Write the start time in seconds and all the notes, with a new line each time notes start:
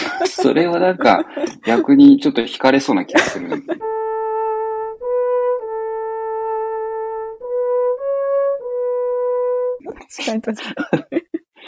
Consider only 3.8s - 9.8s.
3.80 A4
5.00 B4
5.59 A4
7.40 B4
7.97 C#5
8.60 B4